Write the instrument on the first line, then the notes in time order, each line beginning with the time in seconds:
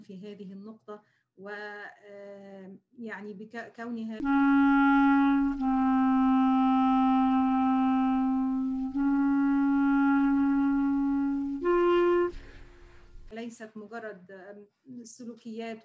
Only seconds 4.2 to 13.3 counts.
clarinet
4.20 C#4
5.57 C4
8.91 C#4
11.61 F4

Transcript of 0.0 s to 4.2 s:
في هذه النقطة؟ ويعني بكونها